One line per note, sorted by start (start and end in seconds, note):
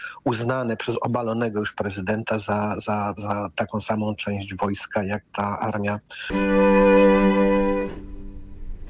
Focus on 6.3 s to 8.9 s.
6.30 7.87 G3
6.30 7.87 D4
6.30 7.87 B4
6.30 7.89 B4